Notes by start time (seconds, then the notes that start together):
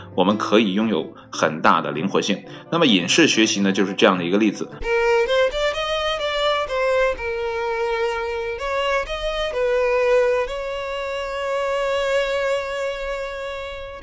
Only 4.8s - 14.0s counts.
4.82 A#4
5.26 C5
5.51 D5
5.73 D#5
6.19 D5
6.68 C5
7.17 A#4
8.58 C#5
9.06 D#5
9.52 B4
10.47 C#5